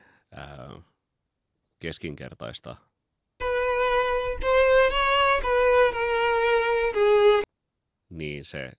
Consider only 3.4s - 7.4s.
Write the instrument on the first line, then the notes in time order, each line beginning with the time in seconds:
violin
3.40 B4
4.42 C5
4.90 C#5
5.43 B4
5.92 A#4
6.93 G#4